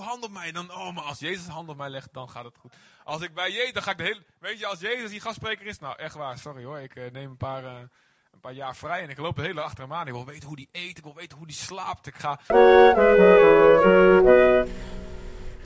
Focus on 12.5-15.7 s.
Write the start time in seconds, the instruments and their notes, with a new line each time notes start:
12.50 bassoon A#3, horn F#4, clarinet C#5, flute F#5
12.93 bassoon G#3, horn G#4, clarinet B4, flute E5
13.16 bassoon F#3, flute D#5
13.37 bassoon E3, flute C#5
13.79 bassoon F#3, horn F#4, clarinet A#4
14.23 bassoon B2, clarinet B4, flute D#5